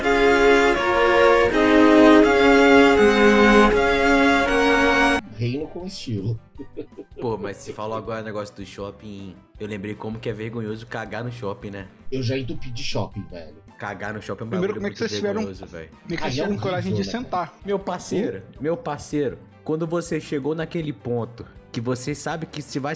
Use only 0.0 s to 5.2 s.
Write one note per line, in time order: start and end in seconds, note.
0.00 0.74 C#4
0.00 1.49 F4
0.00 0.76 G#4
0.00 0.75 F5
0.75 1.50 A#3
0.75 1.52 A#4
0.75 1.49 C#5
1.49 2.23 C4
1.49 2.23 D#4
1.49 4.44 G#4
1.49 2.24 D#5
2.23 2.97 C#4
2.23 2.95 C#4
2.23 2.96 F5
2.95 3.72 G#3
2.95 3.69 C4
2.95 3.70 F#5
3.72 5.19 C#4
3.72 4.47 C#4
3.72 4.47 F5
4.44 5.19 A#3
4.44 5.18 A#4
4.44 5.19 F#5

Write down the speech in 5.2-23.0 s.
reino com estilo. Pô, mas se falou agora o negócio do shopping, eu lembrei como que é vergonhoso cagar no shopping, né? Eu já entupi de shopping, velho. Cagar no shopping é um Primeiro, bagulho como é que muito vocês tiveram- vergonhoso, velho. Que vocês é tiveram horrível, coragem de né, sentar. Meu parceiro, meu parceiro, quando você chegou naquele ponto que você sabe que se vai